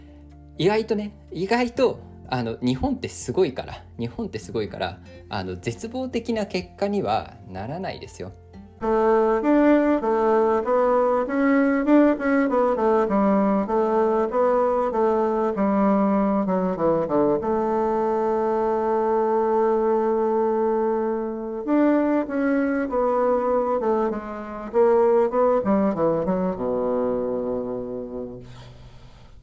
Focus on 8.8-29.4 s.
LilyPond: \new Staff \with { instrumentName = "bassoon" } { \time 4/4 \tempo 4 = 98 a4 d'4 a4 b4 | cis'4 d'8 cis'8 b8 a8 g4 | a4 b4 a4 g4~ | g8 fis8 e8 d8 a2~ |
a1~ | a4 d'4 cis'4 b4~ | b8 a8 gis4 ais4 b8 g8 | e8 fis8 b,2. | }